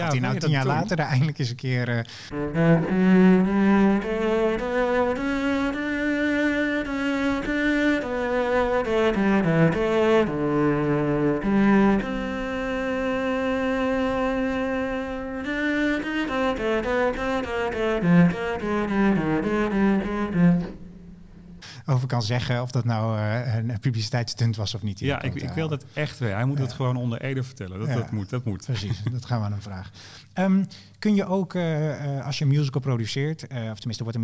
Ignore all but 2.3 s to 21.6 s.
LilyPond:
\new Staff \with { instrumentName = "cello" } { \time 4/4 \tempo 4 = 105 d8 e8 fis4 g4 a4 | b4 cis'4 d'2 | cis'4 d'4 b4. a8 | g8 e8 a4 d2 |
g4 c'2.~ | c'2. d'4 | dis'8 c'8 a8 b8 c'8 ais8 a8 f8 | ais8 gis8 g8 dis8 gis8 g8 gis8 f8 | }